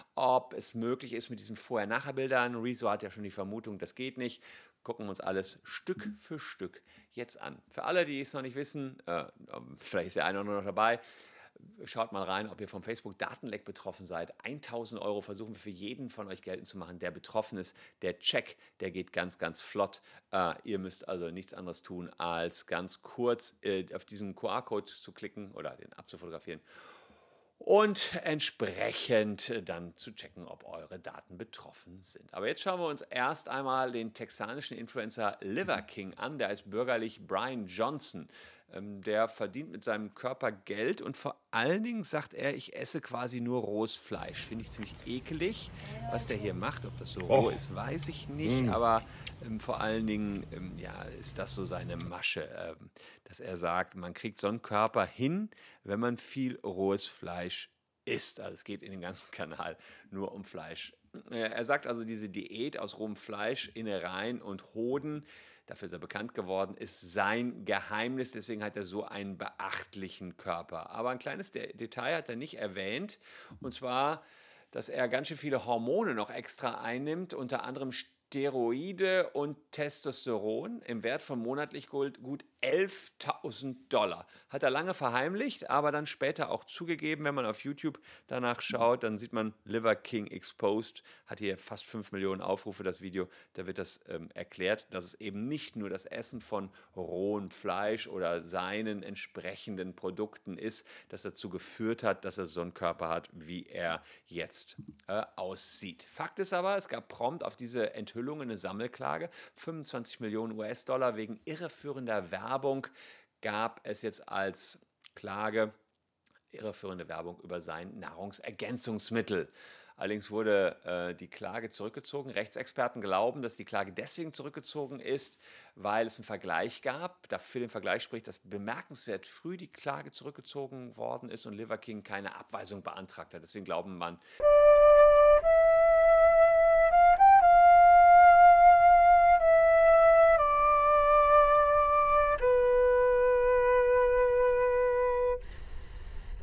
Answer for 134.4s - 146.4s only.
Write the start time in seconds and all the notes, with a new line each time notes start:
134.40 D5
135.42 E5
136.90 F5
137.18 G5
137.40 F5
139.39 E5
140.37 D5
142.40 B4